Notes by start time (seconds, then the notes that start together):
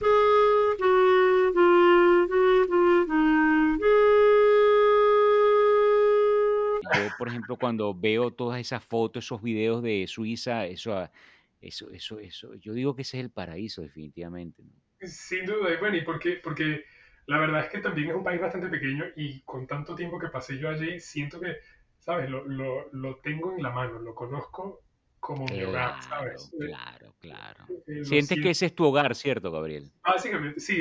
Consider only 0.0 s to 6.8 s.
0.01 G#4
0.78 F#4
1.52 F4
2.27 F#4
2.68 F4
3.06 D#4
3.78 G#4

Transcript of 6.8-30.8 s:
yo, por ejemplo, cuando veo todas esas fotos, esos videos de Suiza, eso, eso, eso, eso, yo digo que ese es el paraíso, definitivamente. Sin duda, y bueno, y porque, porque la verdad es que también es un país bastante pequeño y con tanto tiempo que pasé yo allí, siento que, ¿sabes? Lo, lo, lo tengo en la mano, lo conozco como mi hogar, ¿sabes? Claro, claro. Eh, sientes que ese es tu hogar, ¿cierto, Gabriel? Básicamente, sí,